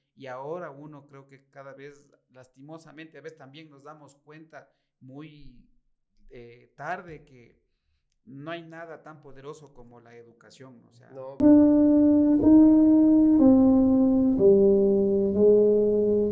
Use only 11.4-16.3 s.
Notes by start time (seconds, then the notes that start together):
11.40 D4
12.42 D#4
13.39 C4
14.38 G3
15.34 G#3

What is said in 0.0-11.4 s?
y ahora uno creo que cada vez, lastimosamente, a veces también nos damos cuenta muy eh, tarde que no hay nada tan poderoso como la educación, o sea, no,